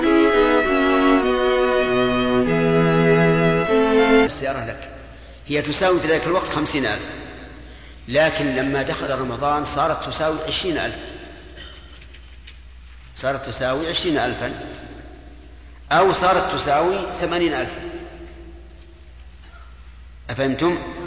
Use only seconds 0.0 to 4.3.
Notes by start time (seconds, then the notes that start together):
0.00 C#4 E4 G#4 E5
0.32 B3 D#4
0.64 A#3 C#4 F#4
1.21 B3 D#5
1.85 B2
2.44 E3 G#4 E5
3.65 A3 C4 A4
3.96 F5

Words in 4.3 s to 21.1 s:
السيارة لك. هي تساوي في ذلك الوقت خمسين ألف. لكن لما دخل رمضان صارت تساوي عشرين ألف. صارت تساوي عشرين ألفا. أو صارت تساوي ثمانين ألفا أفهمتم؟